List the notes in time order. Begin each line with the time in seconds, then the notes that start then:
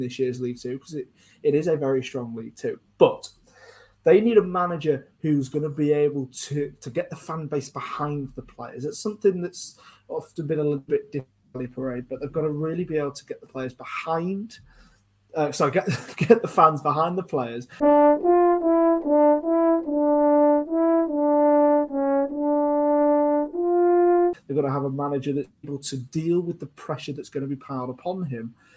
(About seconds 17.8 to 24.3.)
17.80 D4
18.23 F4
18.60 E4
19.04 D4
19.42 E4
19.86 D4
20.66 E4
21.07 D4
21.87 C#4
22.29 D4
23.53 F4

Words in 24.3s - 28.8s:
They've got to have a manager that's able to deal with the pressure that's going to be piled upon him,